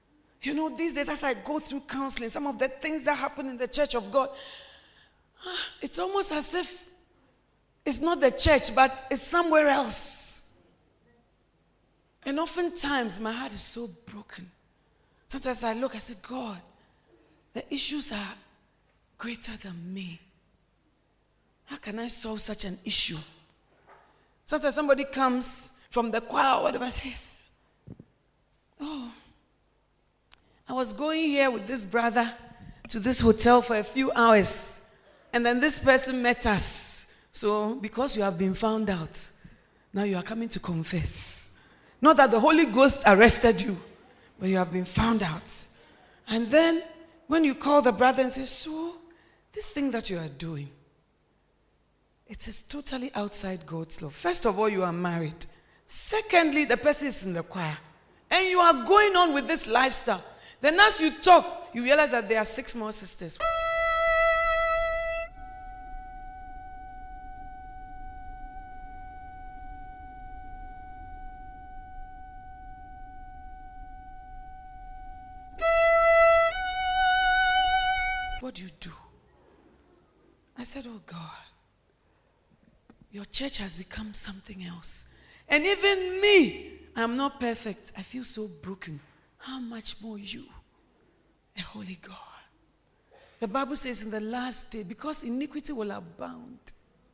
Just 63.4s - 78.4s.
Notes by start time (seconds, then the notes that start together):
63.40 E5
65.27 F#5
75.60 E5
76.51 F#5